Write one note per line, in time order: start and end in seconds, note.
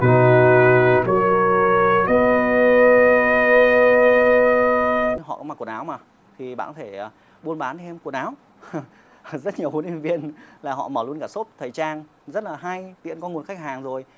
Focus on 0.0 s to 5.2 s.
0.00 1.04 B2
0.00 1.06 D#4
0.00 1.03 F#4
0.00 1.03 B4
1.05 2.07 F#3
1.05 5.18 F#4
1.05 2.08 A#4
1.05 2.06 C#5
2.06 5.17 B3
2.06 5.18 B4
2.06 5.17 D#5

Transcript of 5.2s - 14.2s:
họ có mặc quần áo mà thì bạn có thể uh, buôn bán thêm quần áo. rất nhiều huấn luyện viên là họ mở luôn cả shop thời trang. Rất là hay tiện có nguồn khách hàng rồi.